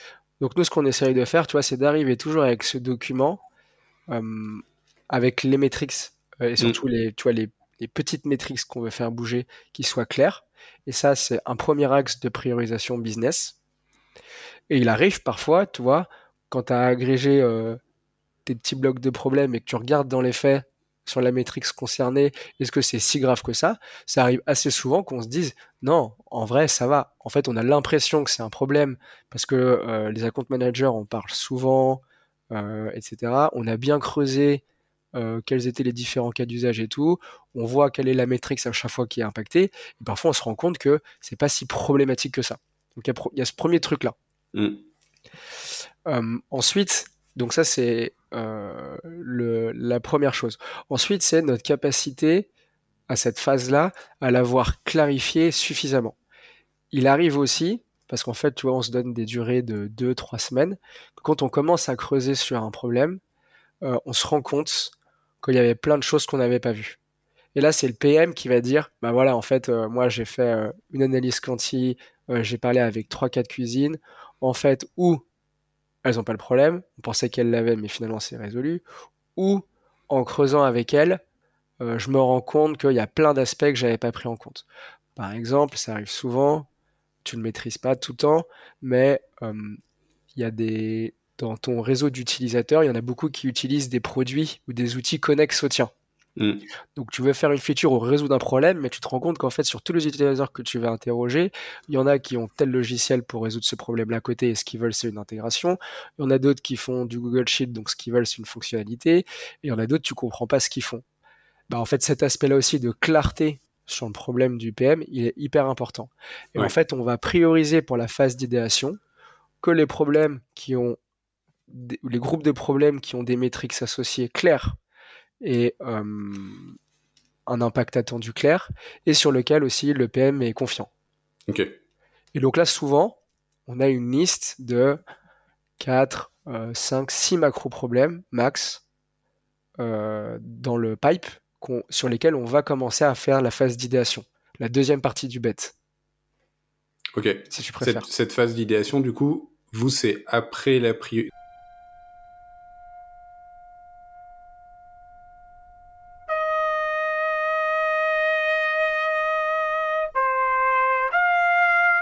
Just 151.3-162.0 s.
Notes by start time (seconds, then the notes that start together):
151.30 F5
156.28 D#5
160.14 C5
161.11 F5